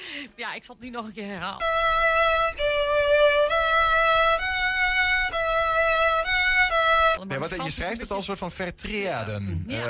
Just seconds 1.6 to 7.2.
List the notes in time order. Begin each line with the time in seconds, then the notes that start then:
1.60 E5
2.58 D5
3.48 E5
4.38 F#5
5.32 E5
6.24 F#5
6.70 E5